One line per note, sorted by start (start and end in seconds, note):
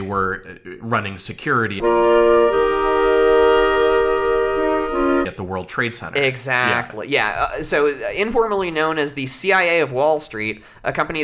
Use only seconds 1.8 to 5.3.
1.80 2.49 A#3
1.80 2.49 F4
1.80 5.25 A#4
1.80 2.51 D5
2.49 4.55 D#3
2.49 4.90 G4
2.49 5.25 D#5
4.55 4.90 D#4
4.91 5.25 C#4
4.91 5.25 F4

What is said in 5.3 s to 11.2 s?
at the World Trade Center. Exactly. Yeah. Uh, so, uh, informally known as the CIA of Wall Street, a company